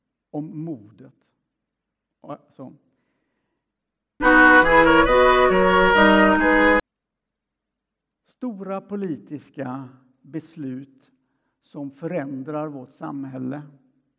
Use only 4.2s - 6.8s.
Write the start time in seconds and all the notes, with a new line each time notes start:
4.20 B3 D#4 F#4 B4
4.61 E3 E4 G#4
4.85 A#4 C#5
5.04 B3 F#4 B4 D#5
5.49 F#3 A#4 C#5
5.94 G3 D#4 D#5
6.37 G#3 G#4 B4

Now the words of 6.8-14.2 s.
stora politiska beslut som förändrar vårt samhälle